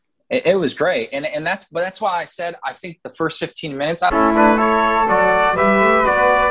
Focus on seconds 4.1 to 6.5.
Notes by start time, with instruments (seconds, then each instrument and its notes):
4.10 double bass A3, trombone C#4, flute E4, trumpet A4
4.34 trombone D4, trumpet B4
4.56 trombone E4, flute A4, trumpet C#5
5.07 double bass F#3, trombone F#4, trumpet D5
5.54 double bass G3, trombone G4, flute B4, trumpet E5
5.81 double bass A3
6.04 double bass B3, trombone F#4, trumpet D5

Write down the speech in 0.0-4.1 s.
it, it was great. And and that's but that's why i said i think the first 15 minutes i